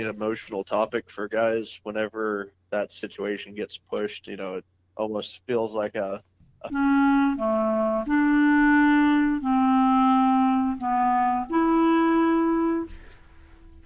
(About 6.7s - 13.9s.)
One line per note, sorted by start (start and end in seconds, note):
6.70 7.36 C#4
7.36 8.04 A3
8.06 9.41 D4
9.41 10.77 C4
10.77 11.45 B3
11.49 12.85 E4